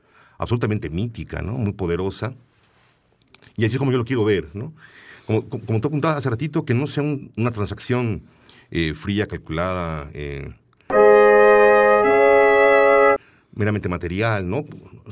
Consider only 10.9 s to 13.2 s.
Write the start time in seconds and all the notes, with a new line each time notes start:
10.90 G#3 G#4 C5 D#5
12.03 C#4 C#5 E5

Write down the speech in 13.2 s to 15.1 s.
meramente material, ¿no? O